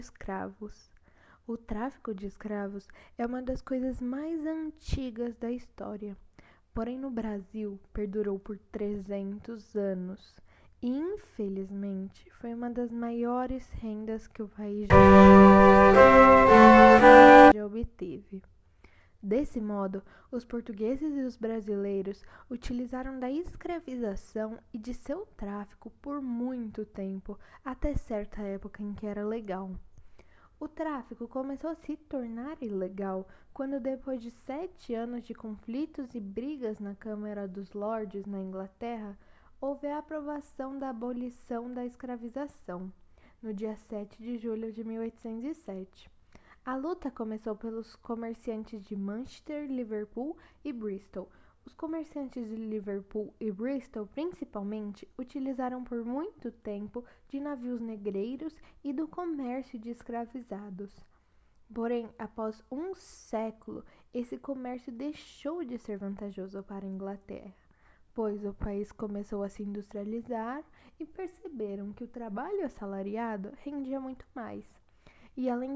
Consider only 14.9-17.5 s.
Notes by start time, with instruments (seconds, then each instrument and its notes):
14.90 double bass G3, cello G4, saxophone B4, flute D5
15.94 double bass C4, saxophone C5, flute E5
16.47 double bass A3, cello A4, flute F#5
16.98 double bass B3, cello D4, saxophone B4, flute G5